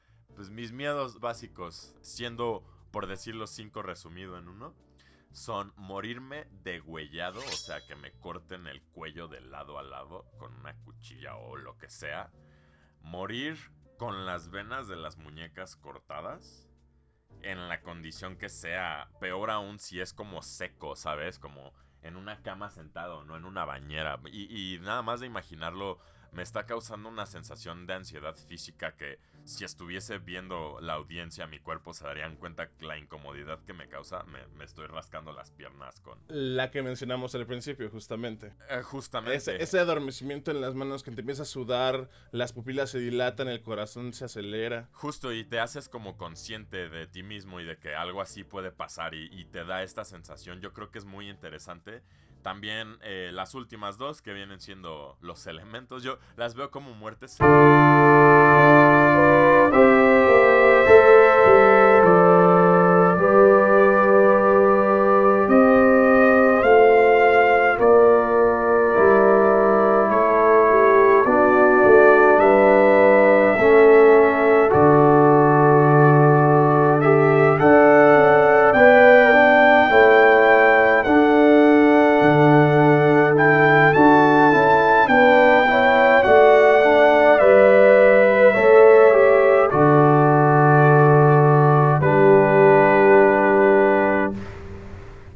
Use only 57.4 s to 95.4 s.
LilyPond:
<<
  \new Staff \with { instrumentName = "trumpet" } { \time 4/4 \tempo 4 = 52 d''2 e''2 | d''2. dis''4 | f''4 d''2 cis''4 | d''4 e''2 d''4~ |
d''4 e''8 fis''4 g''4.~ | g''8 fis''2 g''8 a''4 | g''4 fis''4 e''2 | d''2 b'2 | }
  \new Staff \with { instrumentName = "horn" } { \time 4/4 a'4. b'8 c''2~ | c''4 b'2 c''4~ | c''4 ais'2 a'8 g'8 | fis'4 b'4 a'2~ |
a'4. d''2 cis''8~ | cis''8 a'2.~ a'8 | b'8 cis''8 d''4.~ d''16 b'16 cis''4 | a'2 g'2 | }
  \new Staff \with { instrumentName = "trombone" } { \time 4/4 f'2 g'4 a'4~ | a'4 g'2. | f'2 e'2 | d'2 cis'4 fis'4~ |
fis'4 g'8 a'4 b'8 d'8 e'8~ | e'8 d'2 e'8 fis'8 e'8 | d'8 e'8 fis'8 d'8 b'4 a'8 g'8 | fis'2 d'2 | }
  \new Staff \with { instrumentName = "tuba" } { \time 4/4 d4 d'4 c'8 ais8 a8 g8 | f4 g2 c'4 | a4 ais4 g4 a4 | b8 a8 g4 a4 d4~ |
d4. d'8 cis'8 b4 a8~ | a8 d'4 d4. d'8 cis'8 | b4 a4 g4 a4 | d2 g2 | }
>>